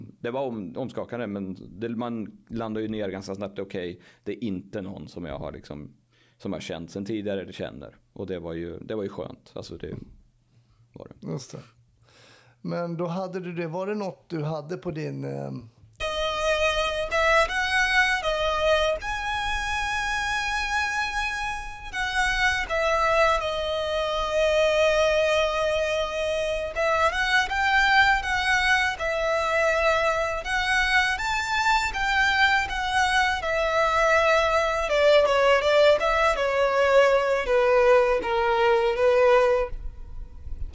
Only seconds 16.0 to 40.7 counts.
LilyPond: \new Staff \with { instrumentName = "violin" } { \time 4/4 \tempo 4 = 81 dis''4. e''8 fis''4 dis''4 | gis''1 | fis''4 e''4 dis''2~ | dis''2~ dis''8 e''8 fis''8 g''8~ |
g''8 fis''4 e''2 fis''8~ | fis''8 a''4 g''4 fis''4 e''8~ | e''4. d''8 cis''8 d''8 e''8 cis''8~ | cis''4 b'4 ais'4 b'4 | }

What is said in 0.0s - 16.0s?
Det var om, omskakande men det, man landar ju ner ganska snabbt, okej, det är inte någon som jag har liksom, som har känt sen tidigare eller känner. Och det var ju, det var ju skönt. Alltså det var det. Just det. Men då hade du det, var det något du hade på din eh,